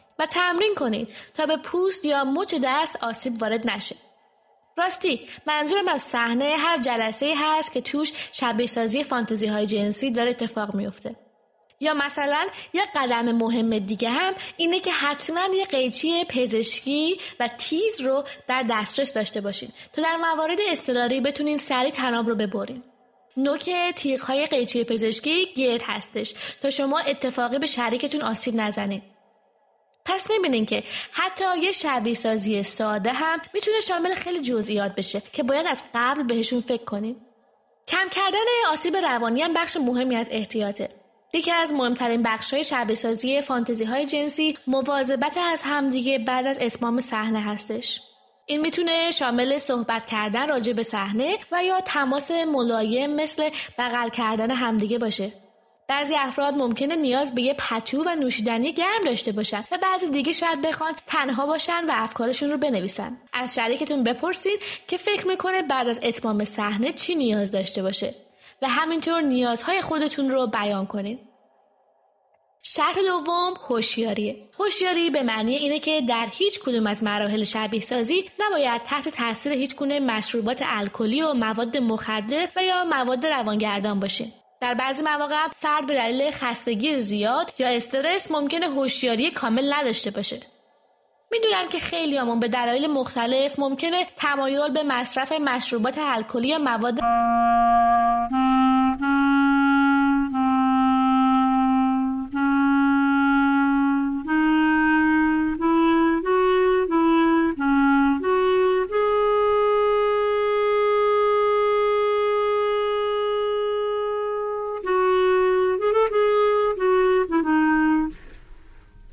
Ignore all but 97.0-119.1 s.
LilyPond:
\new Staff \with { instrumentName = "clarinet" } { \time 4/4 \tempo 4 = 91 ais2 c'4 cis'4~ | cis'4 c'2. | cis'2. dis'4~ | dis'4 e'4 fis'4 e'4 |
cis'4 fis'4 gis'2~ | gis'1~ | gis'2. fis'4~ | fis'8 gis'16 a'16 gis'4 fis'8. e'16 dis'4 | }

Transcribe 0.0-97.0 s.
و تمرین کنید تا به پوست یا مچ دست آسیب وارد نشه. راستی منظورم از صحنه هر جلسه هست که توش شبیه سازی فانتزی های جنسی داره اتفاق میفته یا مثلا یه قدم مهم دیگه هم اینه که حتما یه قیچی پزشکی و تیز رو در دسترس داشته باشین تا در موارد اضطراری بتونین سری تناب رو ببرین نوک تیغ های قیچی پزشکی گرد هستش تا شما اتفاقی به شریکتون آسیب نزنید پس می‌بینین که حتی یه شبیه سازی ساده هم می‌تونه شامل خیلی جزئیات بشه که باید از قبل بهشون فکر کنیم. کم کردن آسیب روانی هم بخش مهمی از احتیاطه. یکی از مهمترین بخش های شبیه سازی فانتزی های جنسی مواظبت از همدیگه بعد از اتمام صحنه هستش. این می‌تونه شامل صحبت کردن راجع به صحنه و یا تماس ملایم مثل بغل کردن همدیگه باشه. بعضی افراد ممکنه نیاز به یه پتو و نوشیدنی گرم داشته باشن و بعضی دیگه شاید بخوان تنها باشن و افکارشون رو بنویسن از شریکتون بپرسید که فکر می‌کنه بعد از اتمام صحنه چی نیاز داشته باشه و همینطور نیازهای خودتون رو بیان کنید شرط دوم هوشیاریه. هوشیاری به معنی اینه که در هیچ کدوم از مراحل شبیه سازی نباید تحت تاثیر هیچ گونه مشروبات الکلی و مواد مخدر و یا مواد روانگردان باشین. در بعضی مواقع فرد به دلیل خستگی زیاد یا استرس ممکنه هوشیاری کامل نداشته باشه می‌دونم که خیلی همون به دلایل مختلف ممکنه تمایل به مصرف مشروبات الکلی یا مواد